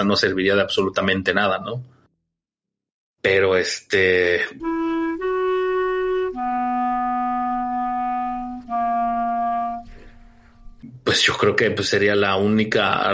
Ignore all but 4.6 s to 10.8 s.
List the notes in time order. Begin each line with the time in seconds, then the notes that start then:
4.60 E4
5.18 F#4
6.32 B3
8.67 A#3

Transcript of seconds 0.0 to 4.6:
no serviría de absolutamente nada, ¿no? Pero este,